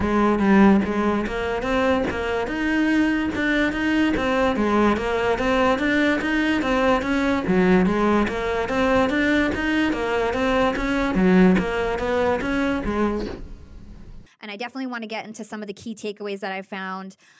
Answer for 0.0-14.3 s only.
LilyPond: \new Staff \with { instrumentName = "cello" } { \time 4/4 \tempo 4 = 145 gis4 g4 gis4 ais4 | c'4 ais4 dis'2 | d'4 dis'4 c'4 gis4 | ais4 c'4 d'4 dis'4 |
c'4 cis'4 fis4 gis4 | ais4 c'4 d'4 dis'4 | ais4 c'4 cis'4 fis4 | ais4 b4 cis'4 gis4 | }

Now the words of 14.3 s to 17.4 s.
And I definitely want to get into some of the key takeaways that I found.